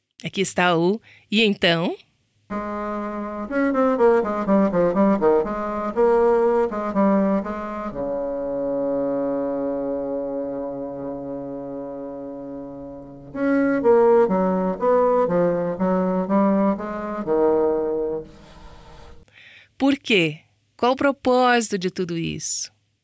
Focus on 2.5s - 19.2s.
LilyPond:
\new Staff \with { instrumentName = "bassoon" } { \time 4/4 \tempo 4 = 122 gis2 cis'8 c'8 ais8 gis8 | g8 f8 g8 dis8 gis4 ais4~ | ais8 gis8 g4 gis4 cis4~ | cis1~ |
cis1~ | cis2 cis'4 ais4 | fis4 b4 f4 fis4 | g4 gis4 dis2 | }